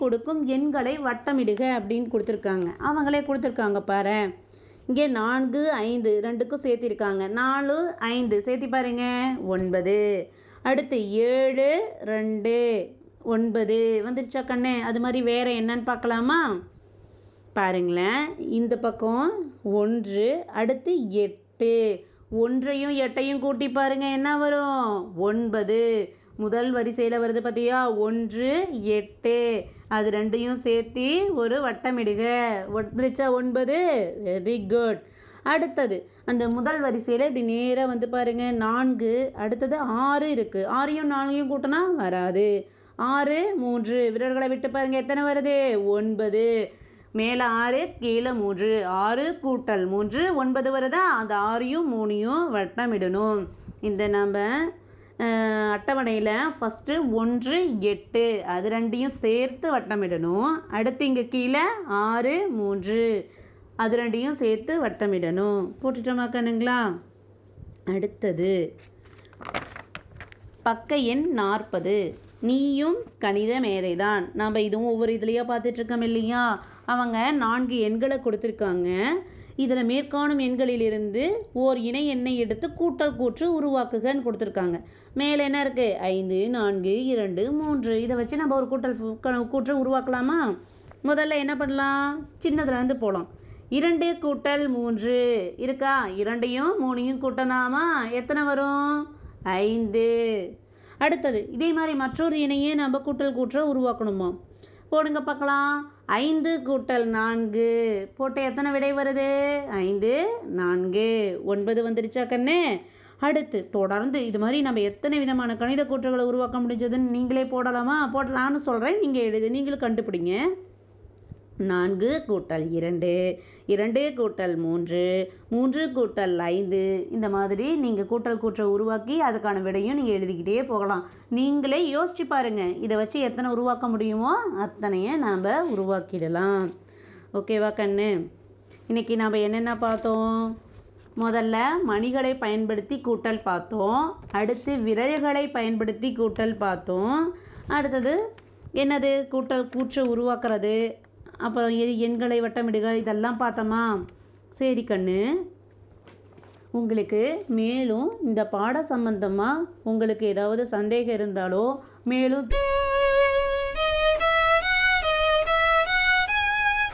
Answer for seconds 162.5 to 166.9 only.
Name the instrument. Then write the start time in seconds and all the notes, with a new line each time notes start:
violin
162.51 C#5
163.75 D#5
164.20 E5
164.62 F#5
165.02 D#5
165.46 E5
165.85 F#5
166.27 G#5